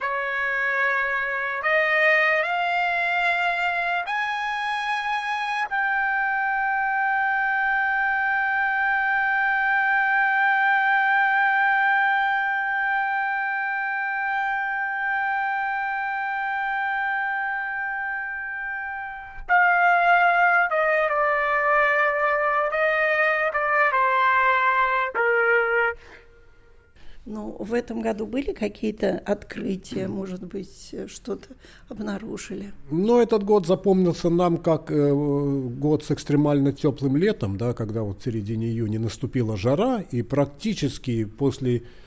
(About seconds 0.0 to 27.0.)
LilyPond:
\new Staff \with { instrumentName = "trumpet" } { \time 4/4 \tempo 4 = 74 cis''2 dis''4 f''4~ | f''4 gis''2 g''4~ | g''1~ | g''1~ |
g''1~ | g''1 | f''4. dis''8 d''2 | dis''4 d''8 c''4. ais'4 | }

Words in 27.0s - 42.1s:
Ну, в этом году были какие-то открытия, может быть, что-то обнаружили? Ну, этот год запомнился нам как э, год с экстремально теплым летом, да, когда вот в середине июня наступила жара, и практически после